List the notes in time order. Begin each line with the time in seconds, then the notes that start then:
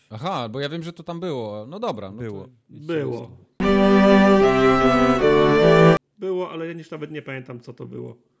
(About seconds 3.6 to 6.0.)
3.60 G3 B3 G4 D5
4.40 C3 C4 E5
4.81 B3
5.16 A3 F#4 D5
5.22 D3
5.60 E3 G4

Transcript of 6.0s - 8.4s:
Było, ale ja już nawet nie pamiętam, co to było.